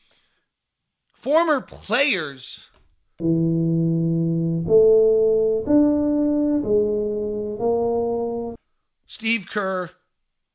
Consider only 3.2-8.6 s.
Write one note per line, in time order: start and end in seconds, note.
3.20 4.65 E3
4.67 5.64 A3
5.66 6.63 D4
6.64 7.59 G#3
7.59 8.56 A#3